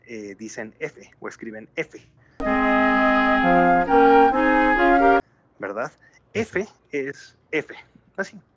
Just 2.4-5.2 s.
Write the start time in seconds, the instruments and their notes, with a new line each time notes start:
2.40 bassoon G#3, clarinet C4, oboe G#4, flute D#5
3.41 bassoon F3, flute F5
3.85 bassoon A#3, clarinet C#4, oboe A#4, flute G5
4.30 bassoon C4, clarinet D#4, oboe G#4, flute G#5
4.75 bassoon C#4, clarinet F4, flute F5
4.99 clarinet G4, oboe A#4